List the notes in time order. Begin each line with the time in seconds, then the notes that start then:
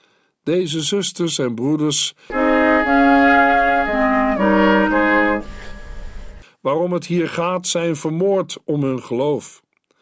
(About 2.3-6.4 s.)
2.30 C4 D#4 G#4 D#5
2.83 C#4 F5
3.85 G#3 C4 D#5
4.35 G3 D#4 A#4 C#5
4.90 G#3 G#4 C5